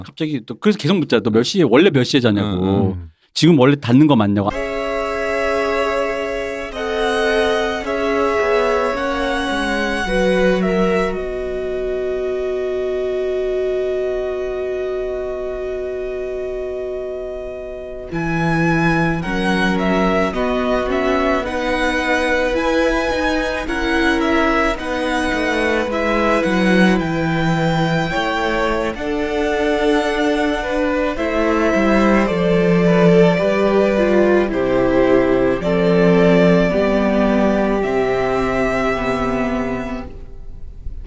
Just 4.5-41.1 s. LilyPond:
<<
  \new Staff \with { instrumentName = "violin" } { \time 4/4 \tempo 4 = 54 e''2 fis''4 e''4 | fis''4. e''8 dis''2~ | dis''1~ | dis''16 gis''4 fis''8 e''8 dis''8 e''8 fis''8.~ |
fis''16 gis''4 fis''8 e''8 fis''4 e''8 fis''16~ | fis''16 g''4.~ g''16 fis''2 | e''4 d''2 c''4 | d''2 e''2 | }
  \new Staff \with { instrumentName = "violin" } { \time 4/4 cis''2 dis''4 cis''4~ | cis''4 b'8 ais'8 b'2~ | b'1~ | b'4~ b'16 ais'4 fis'4 b'8.~ |
b'4~ b'16 ais'4 b'4.~ b'16~ | b'4~ b'16 cis''8. a'4. b'8 | c''4. b'16 a'16 b'4 g'4 | a'4 g'2. | }
  \new Staff \with { instrumentName = "viola" } { \time 4/4 gis'2 a'4 gis'4 | cis'4 fis'2.~ | fis'1~ | fis'16 e'4 cis'4 b8 cis'8 dis'8.~ |
dis'16 e'8 dis'8 e'4 dis'4 e'8.~ | e'2 d'2 | e'4 a'4 g'8 f'8 e'4 | c'4 b4 c'4 b4 | }
  \new Staff \with { instrumentName = "cello" } { \time 4/4 cis'2 c'4 cis'8 b8 | ais8 gis8 fis4 b2~ | b1~ | b16 e4 fis4 b4.~ b16~ |
b16 e'8 dis'8 cis'4 b8 a8 gis8 fis16~ | fis16 e4 a8. d'2 | a8 g8 f4 g4 c4 | f4 g4 c2 | }
>>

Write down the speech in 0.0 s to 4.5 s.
갑자기 또 그래서 계속 묻잖아. 너 몇 시에 원래 몇 시에 자냐고. 음. 지금 원래 닫는 거 맞냐고.